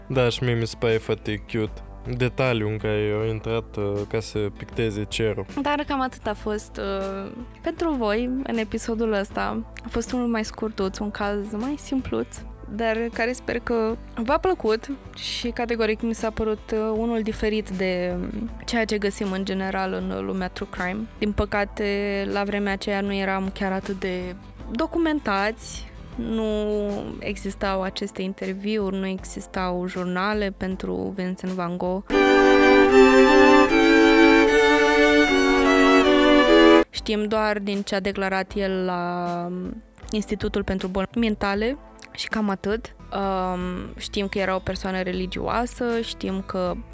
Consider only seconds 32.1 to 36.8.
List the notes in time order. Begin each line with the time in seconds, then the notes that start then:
32.10 B3 D4 G4 G5
32.89 C4 A5
33.27 D4
33.69 C#4 E4 A4 G5
34.47 D4 F#5
35.27 A#3 C#4 F#4
35.64 E5
36.03 B3 D4 D5
36.46 E4 G#4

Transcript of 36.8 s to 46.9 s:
Știm doar din ce a declarat el la um, Institutul pentru Boli Mentale și cam atât. Um, știm că era o persoană religioasă, știm că